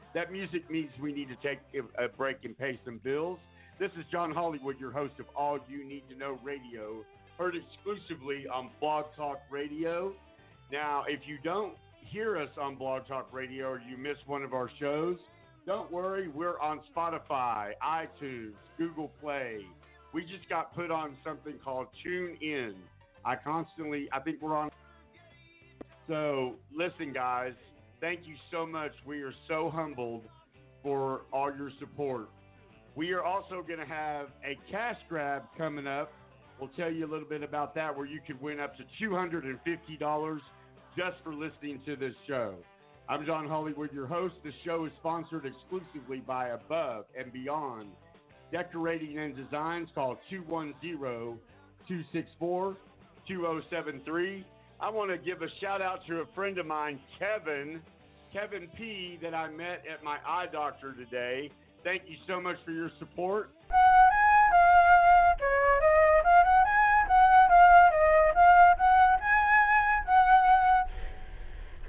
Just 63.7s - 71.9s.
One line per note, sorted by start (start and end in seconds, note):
63.70 64.10 F#5
64.10 64.51 G#5
64.51 65.36 F5
65.40 65.80 C#5
65.80 66.22 D#5
66.23 66.43 F5
66.43 66.64 F#5
66.64 67.06 G#5
67.07 67.49 F#5
67.49 67.91 F5
67.91 68.33 D#5
68.34 68.76 F5
68.76 69.19 F#5
69.20 70.04 G#5
70.04 70.89 F#5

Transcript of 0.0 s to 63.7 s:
That music means we need to take a break and pay some bills. This is John Hollywood, your host of All You Need to Know Radio, heard exclusively on Blog Talk Radio. Now, if you don't hear us on Blog Talk Radio or you miss one of our shows, don't worry, we're on Spotify, iTunes, Google Play. We just got put on something called Tune In. I constantly, I think we're on. So, listen, guys, thank you so much. We are so humbled for all your support. We are also going to have a cash grab coming up. We'll tell you a little bit about that where you could win up to $250 just for listening to this show. I'm John Hollywood, your host. The show is sponsored exclusively by Above and Beyond Decorating and Designs. Call 210 264 2073. I want to give a shout out to a friend of mine, Kevin, Kevin P., that I met at my eye doctor today. Thank you so much for your support.